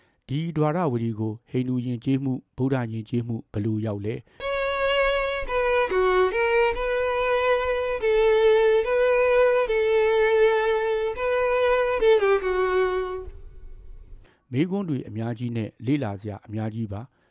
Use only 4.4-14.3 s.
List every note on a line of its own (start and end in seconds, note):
4.40 5.45 C#5
5.48 5.90 B4
5.90 6.31 F#4
6.31 6.73 A#4
6.74 8.00 B4
8.00 8.84 A4
8.84 9.67 B4
9.67 11.14 A4
11.16 11.99 B4
12.00 12.19 A4
12.19 12.40 G4
12.41 13.25 F#4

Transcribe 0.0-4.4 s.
ဒီဒွါရဝတီကိုဟိန္ဒူယဉ်ကျေးမှုဗုဒ္ဓယဉ်ကျေးမှုဘလို့ရောက်လဲ။